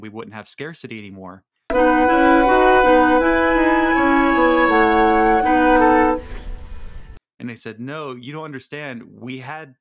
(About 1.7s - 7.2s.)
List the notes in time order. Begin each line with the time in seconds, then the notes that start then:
1.70 B3 D#4 B4 F#5
2.07 C#4 E4
2.46 D#4 F#4
2.83 B3 D#4
3.19 E4 G#5
3.54 D#4
3.95 C#4 C#5
4.33 B3
4.67 A3 F#5
5.42 B3 D#4 B4
5.79 A4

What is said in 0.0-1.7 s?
we wouldn't have scarcity anymore.